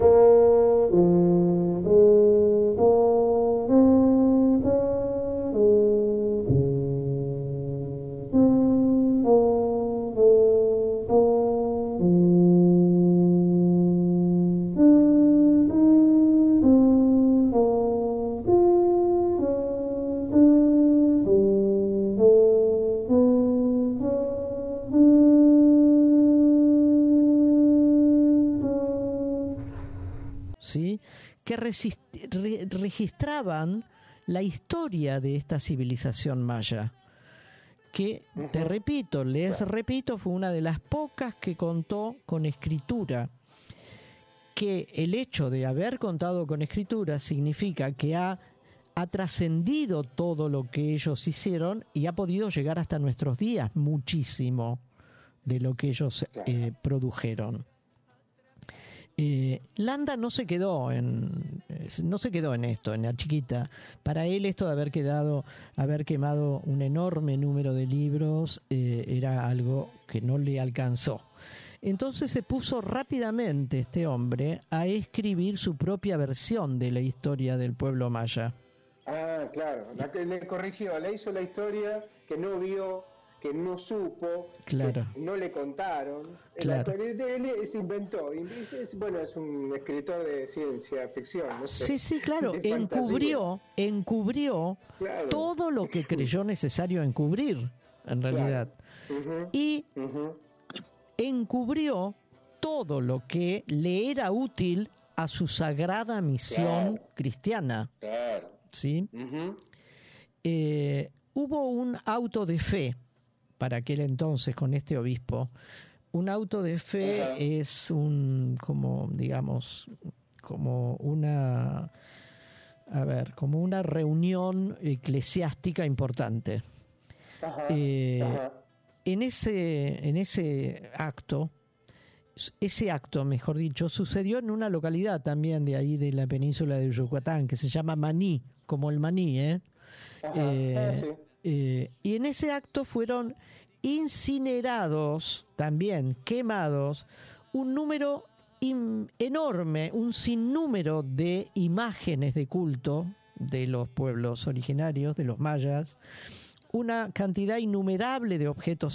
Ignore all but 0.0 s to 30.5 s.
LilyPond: \new Staff \with { instrumentName = "tuba" } { \time 4/4 \tempo 4 = 65 ais4 f4 gis4 ais4 | c'4 cis'4 gis4 cis4~ | cis4 c'4 ais4 a4 | ais4 f2. |
d'4 dis'4 c'4 ais4 | f'4 cis'4 d'4 g4 | a4 b4 cis'4 d'4~ | d'2. cis'4 | }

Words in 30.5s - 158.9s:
¿sí? que registraban la historia de esta civilización maya que, te repito, les repito, fue una de las pocas que contó con escritura. Que el hecho de haber contado con escritura significa que ha, ha trascendido todo lo que ellos hicieron y ha podido llegar hasta nuestros días muchísimo de lo que ellos eh, produjeron. Eh, Landa no se quedó en no se quedó en esto, en la chiquita. Para él esto de haber quedado, haber quemado un enorme número de libros eh, era algo que no le alcanzó. Entonces se puso rápidamente este hombre a escribir su propia versión de la historia del pueblo maya. Ah, claro, la que le corrigió, le hizo la historia que no vio que no supo, claro. no le contaron. Claro. Él, se inventó. bueno, es un escritor de ciencia ficción. No sé, sí, sí, claro. Encubrió, encubrió todo lo que creyó necesario encubrir, en realidad. Y encubrió todo lo que le era útil a su sagrada misión cristiana. ¿Sí? Eh, hubo un auto de fe para aquel entonces con este obispo. Un auto de fe es un, como, digamos, como una, a ver, como una reunión eclesiástica importante. Eh, en ese, en ese acto, ese acto, mejor dicho, sucedió en una localidad también de ahí de la península de Yucatán, que se llama Maní, como el maní, ¿eh? eh ah, eh, y en ese acto fueron incinerados, también quemados, un número enorme, un sinnúmero de imágenes de culto de los pueblos originarios, de los mayas, una cantidad innumerable de objetos